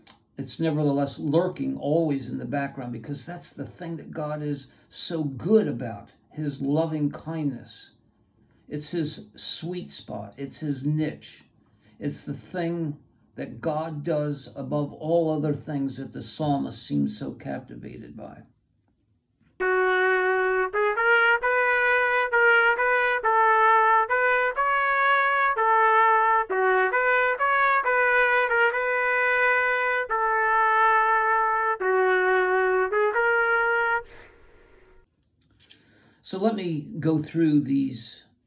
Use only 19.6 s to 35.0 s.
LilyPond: \new Staff \with { instrumentName = "trumpet" } { \time 4/4 \tempo 4 = 133 fis'2~ fis'8 gis'8 ais'4 | b'2 ais'4 b'4 | a'2 b'4 cis''4~ | cis''4~ cis''16 a'2 fis'8.~ |
fis'16 b'4 cis''4 b'4. ais'16~ | ais'16 b'2. a'8.~ | a'2. fis'4~ | fis'4. gis'8 ais'2 | }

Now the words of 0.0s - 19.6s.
it's nevertheless lurking always in the background because that's the thing that God is so good about his loving kindness. It's his sweet spot, it's his niche. It's the thing that God does above all other things that the psalmist seems so captivated by.